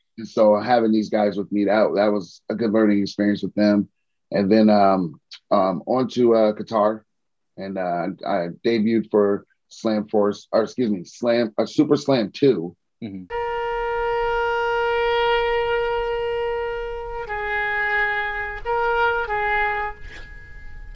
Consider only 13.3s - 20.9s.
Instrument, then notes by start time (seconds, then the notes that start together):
oboe
13.30 A#4
17.27 G#4
18.65 A#4
19.28 G#4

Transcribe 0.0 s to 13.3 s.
And so having these guys with me, that that was a good learning experience with them. And then um, um, on to uh, Qatar and uh, I debuted for Slam Force, or excuse me, Slam, uh, Super Slam 2. Mm-hmm.